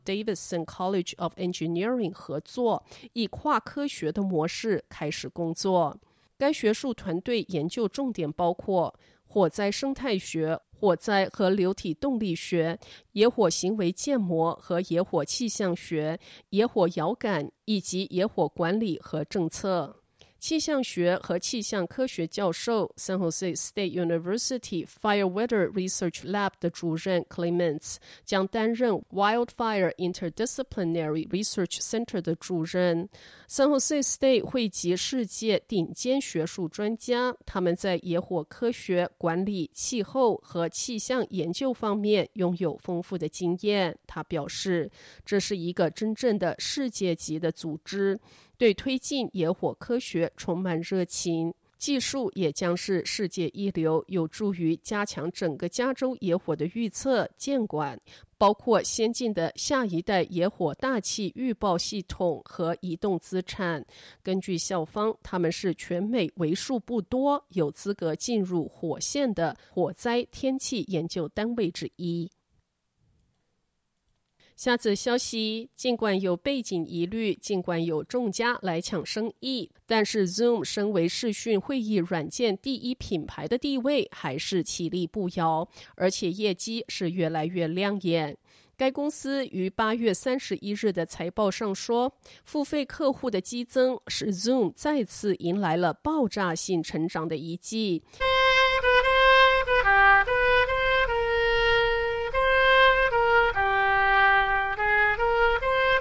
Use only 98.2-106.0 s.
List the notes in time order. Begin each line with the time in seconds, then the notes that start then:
98.20 C5
98.82 B4
99.03 C5
99.66 B4
99.83 G4
100.26 B4
100.67 C5
101.07 A#4
102.33 C5
103.11 A#4
103.54 G4
104.77 G#4
105.18 A#4
105.61 C5